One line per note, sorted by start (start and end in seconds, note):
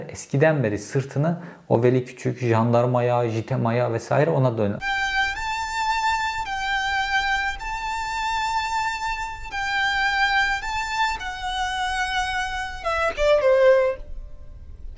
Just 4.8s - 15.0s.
4.80 5.35 G5
5.35 6.45 A5
6.45 7.56 G5
7.59 9.51 A5
9.51 10.61 G5
10.61 11.17 A5
11.19 12.83 F#5
12.83 13.11 E5
13.16 13.40 D5
13.40 13.96 C5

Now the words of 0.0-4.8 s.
eskiden beri sırtını o Veli Küçük, jandarmaya, JITEMA'ya vesaire ona